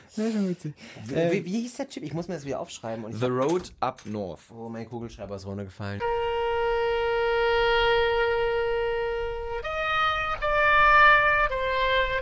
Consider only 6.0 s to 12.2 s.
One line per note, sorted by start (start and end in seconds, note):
6.00 9.63 A#4
9.63 10.36 D#5
10.41 11.49 D5
11.49 12.22 C5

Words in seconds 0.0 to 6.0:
Ja, schon witzig. Wie, wie, wie hieß der Chip? Ich muss mir das wieder aufschreiben. Und ich The Road Up North. oh, mein Kugelschreiber ist runtergefallen.